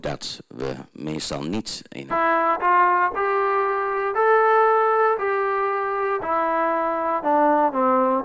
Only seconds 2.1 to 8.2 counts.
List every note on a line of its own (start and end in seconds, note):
2.10 2.59 E4
2.60 3.11 F4
3.15 4.14 G4
4.14 5.17 A4
5.18 6.20 G4
6.21 7.23 E4
7.23 7.72 D4
7.72 8.24 C4